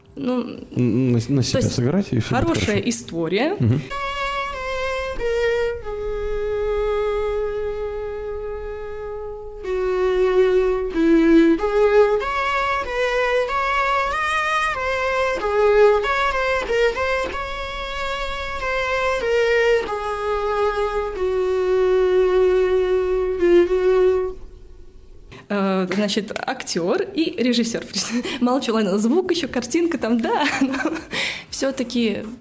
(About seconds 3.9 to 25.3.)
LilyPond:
\new Staff \with { instrumentName = "viola" } { \time 4/4 \tempo 4 = 94 cis''4 c''4 ais'4 gis'4~ | gis'1~ | gis'4 fis'2 e'4 | gis'4 cis''4 b'4 cis''4 |
dis''4 c''4 gis'4 cis''8 c''8 | ais'8 c''8 cis''2 c''4 | ais'4 gis'2 fis'4~ | fis'2~ fis'8 f'8 fis'4 | }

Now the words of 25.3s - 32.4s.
э, значит, актер и режиссер. Молчу, ладно, звук еще, картинка там, да, но все-таки